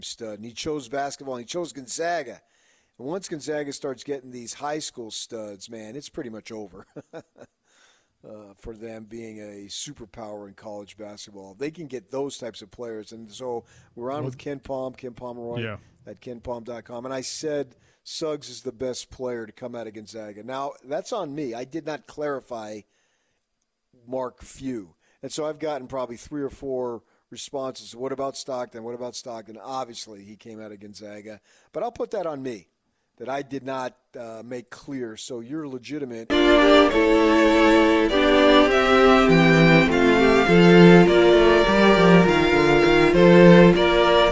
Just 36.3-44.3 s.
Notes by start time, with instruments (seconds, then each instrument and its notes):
36.30 cello A#3, viola D4, violin F4 D5
36.60 violin G4
36.89 cello A3, viola E4, violin A4 C#5
38.09 cello B3, viola D4, violin G4 D5
38.66 cello C4, viola C4, violin E5
39.28 cello E3, violin G5
39.86 cello A3, violin F4 F5
40.19 violin G4
40.46 cello F3, viola F4, violin A4
41.06 cello A#3, violin A#4 D5
41.33 cello A3
41.66 cello G3, viola G4
41.96 cello F3
42.22 cello D#3, viola F4
42.28 violin F5
42.52 cello D3
42.84 cello D#3
43.13 cello F3, violin A4 C5
43.75 cello A#3, violin A#4 D5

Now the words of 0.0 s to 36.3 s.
stud, and he chose basketball. and He chose Gonzaga. And once Gonzaga starts getting these high school studs, man, it's pretty much over. uh, for them being a superpower in college basketball. They can get those types of players. And so we're on with Ken Palm, Ken Pomeroy yeah. at kenpom.com. And I said Suggs is the best player to come out of Gonzaga. Now, that's on me. I did not clarify Mark Few. And so I've gotten probably three or four responses. What about Stockton? What about Stockton? Obviously, he came out of Gonzaga. But I'll put that on me that I did not uh, make clear. So you're legitimate